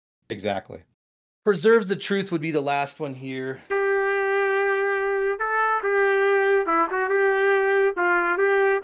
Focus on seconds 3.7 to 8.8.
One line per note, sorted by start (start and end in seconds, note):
3.70 5.39 G4
5.39 5.81 A4
5.83 6.66 G4
6.66 6.87 E4
6.90 7.09 F#4
7.09 7.94 G4
7.97 8.37 F4
8.37 8.80 G4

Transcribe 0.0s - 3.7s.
Exactly preserves the truth would be the last one here.